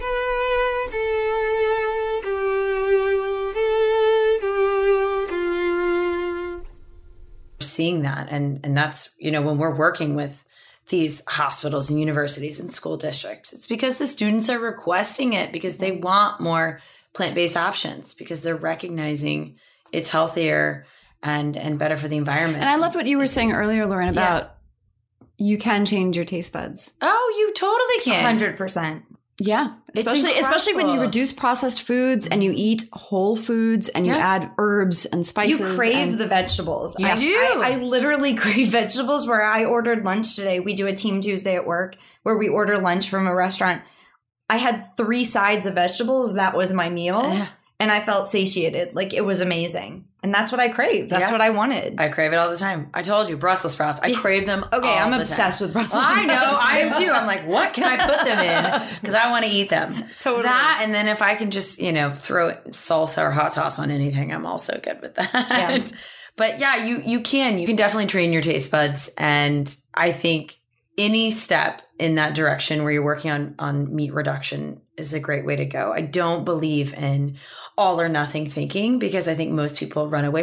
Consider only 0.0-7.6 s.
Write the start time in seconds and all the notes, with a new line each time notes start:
0.00 B4
0.91 A4
2.23 G4
3.54 A4
4.40 G4
5.29 F4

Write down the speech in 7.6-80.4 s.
seeing that. And, and that's, you know, when we're working with these hospitals and universities and school districts. It's because the students are requesting it because they want more plant-based options because they're recognizing it's healthier and and better for the environment. And I loved what you were saying earlier, Lauren, about you can change your taste buds. oh, you totally can. 100%. Yeah. Especially especially when you reduce processed foods and you eat whole foods and you Yeah. add herbs and spices. You crave and- the vegetables. Yeah. I do. I, I literally crave vegetables where I ordered lunch today. We do a team Tuesday at work where we order lunch from a restaurant. I had three sides of vegetables. That was my meal. Yeah. And I felt satiated. Like it was amazing. And that's what I crave. That's Yeah. what I wanted. I crave it all the time. I told you, Brussels sprouts. I crave them. Okay, I'm obsessed time. with Brussels sprouts. I know. I am too. I'm like, what can I put them in? Because I want to eat them. Totally. That, and then if I can just, you know, throw salsa or hot sauce on anything, I'm also good with that. But yeah, you you can you can definitely train your taste buds, and I think any step in that direction where you're working on on meat reduction is a great way to go. I don't believe in all or nothing thinking because I think most people run away